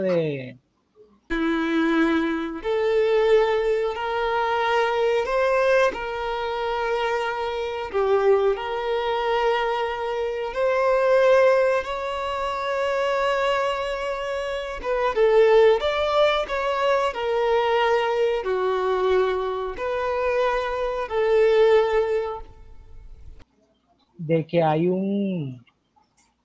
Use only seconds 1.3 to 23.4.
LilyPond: \new Staff \with { instrumentName = "violin" } { \time 4/4 \tempo 4 = 91 e'2 a'2 | ais'2 c''4 ais'4~ | ais'2 g'4 ais'4~ | ais'2 c''2 |
cis''1~ | cis''8 b'8 a'4 d''4 cis''4 | ais'2 fis'2 | b'2 a'2 | }